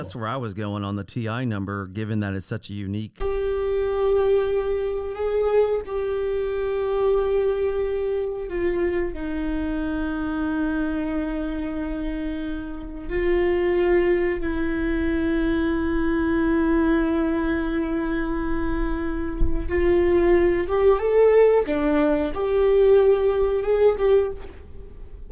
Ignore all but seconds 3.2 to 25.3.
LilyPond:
\new Staff \with { instrumentName = "viola" } { \time 4/4 \tempo 4 = 91 g'2. gis'4 | g'1 | f'4 dis'2.~ | dis'2. f'4~ |
f'4 e'2.~ | e'1~ | e'4 f'4. g'8 a'4 | d'4 g'2 gis'8 g'8 | }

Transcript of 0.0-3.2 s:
that's where I was going on the TI number, given that it's such a unique